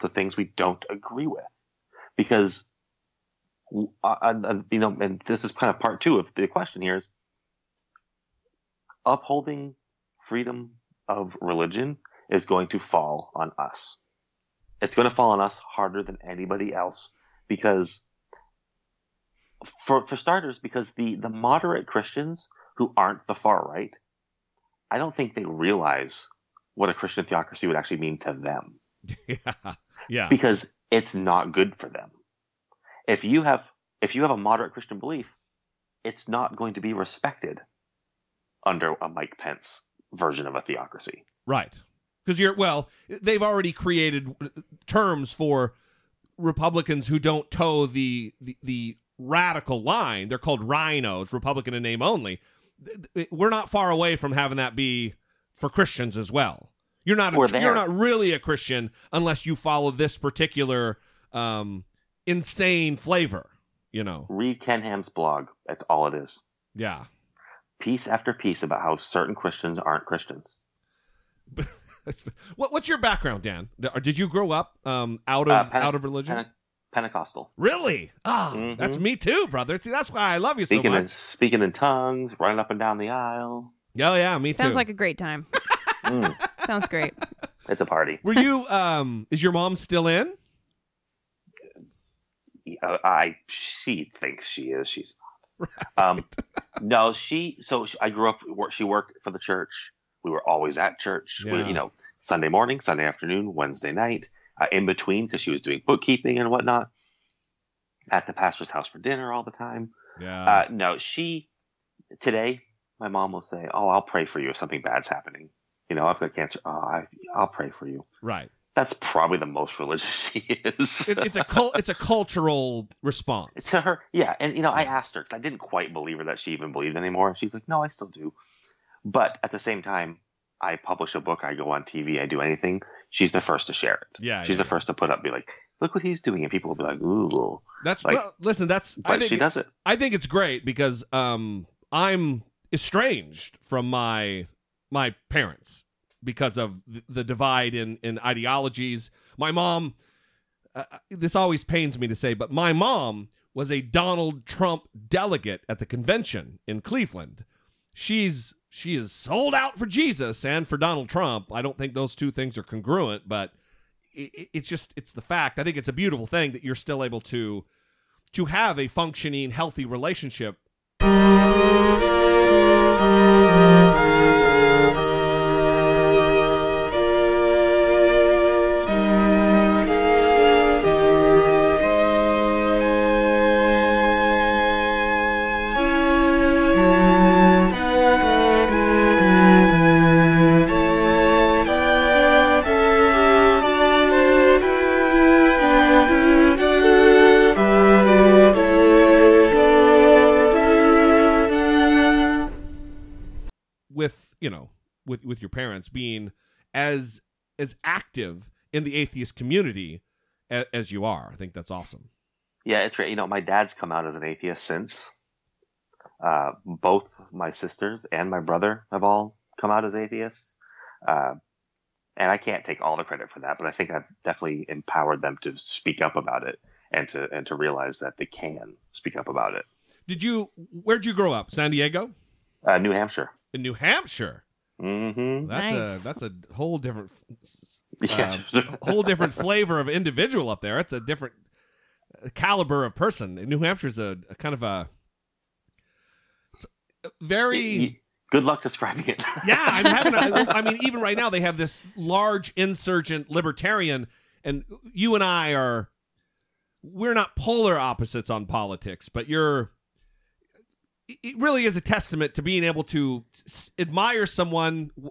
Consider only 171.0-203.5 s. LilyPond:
<<
  \new Staff \with { instrumentName = "violin" } { \time 4/4 \tempo 4 = 61 dis''4 d''4 dis''4 f''4 | dis''2 d''2 | dis''4 f''4 dis''2 | gis''1 |
a''4 fis''4 gis''2 | a''4 g''4 a''2 | g''2 fis''4 e''8 d''8 | cis''4 d''4 e''4 fis''4 | }
  \new Staff \with { instrumentName = "violin" } { \time 4/4 ais'1~ | ais'1~ | ais'4 gis'4 g'4 c''4~ | c''2. cis''4~ |
cis''4 b'2. | cis''4 d''4 e''4 d''8 c''8 | b'2 d''16 a'8. b'4 | a'1 | }
  \new Staff \with { instrumentName = "viola" } { \time 4/4 g'4 f'4 g'4 gis'4 | g'2 f'2 | dis'4. d'8 dis'2~ | dis'2. e'4~ |
e'4 dis'4 e'2~ | e'4. d'8 a'8 g'8 fis'4~ | fis'8 e'8 d'8 e'8 fis'4 g'8 fis'8 | e'4 d'4 e'4 d'4 | }
  \new Staff \with { instrumentName = "cello" } { \time 4/4 g8 gis8 ais8 gis8 g8 f8 dis8 d8 | dis2 ais2 | g4 ais4 dis4 gis4~ | gis2. cis'4 |
fis4 b8 a8 gis8 fis8 e4 | a4 b4 cis'4 d'4 | e'4 b8 cis'8 d'4 g4 | a4 b4 cis'4 d'4 | }
>>